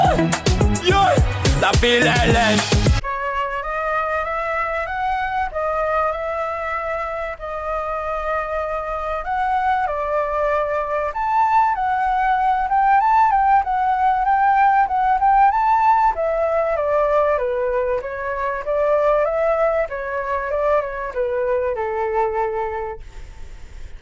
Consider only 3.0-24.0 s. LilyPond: \new Staff \with { instrumentName = "flute" } { \time 4/4 \tempo 4 = 96 cis''4 dis''4 e''4 fis''4 | dis''4 e''2 dis''4~ | dis''2 fis''4 d''4~ | d''4 a''4 fis''4. g''8 |
a''8 g''8 fis''4 g''4 fis''8 g''8 | a''4 e''4 d''4 b'4 | cis''4 d''4 e''4 cis''4 | d''8 cis''8 b'4 a'2 | }